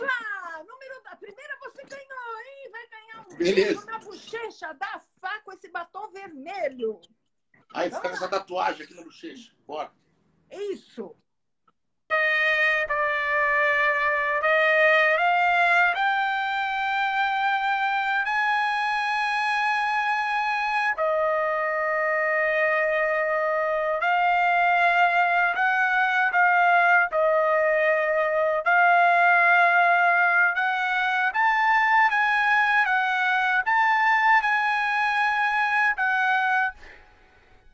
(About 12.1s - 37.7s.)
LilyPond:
\new Staff \with { instrumentName = "trumpet" } { \time 4/4 \tempo 4 = 78 dis''4 d''2 dis''4 | f''4 g''2. | gis''2.~ gis''8 dis''8~ | dis''2.~ dis''8 f''8~ |
f''4. fis''4 f''4 dis''8~ | dis''4. f''2~ f''8 | fis''4 a''4 gis''4 fis''4 | a''4 gis''2 fis''4 | }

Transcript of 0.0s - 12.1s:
lá. Número da primeira você ganhou, hein? Vai ganhar um Beleza. na bochecha da com esse batom vermelho. Aí fica com essa tatuagem aqui na bochecha. Bora. Isso.